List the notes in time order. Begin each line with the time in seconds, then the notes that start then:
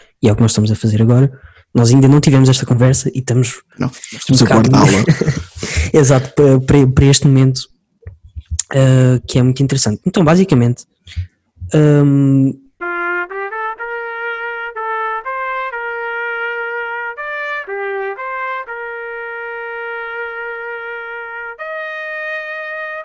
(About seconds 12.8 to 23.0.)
12.80 F4
13.30 G4
13.51 A4
13.78 A#4
14.75 A4
15.25 C5
15.71 A#4
17.16 D5
17.67 G4
18.17 C5
18.67 A#4
21.58 D#5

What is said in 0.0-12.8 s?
e é o que nós estamos a fazer agora. Nós ainda não tivemos esta conversa e estamos. Não, estamos um a guardá-la. Exato, para, para, para, este momento uh, que é muito interessante. Então, basicamente, um,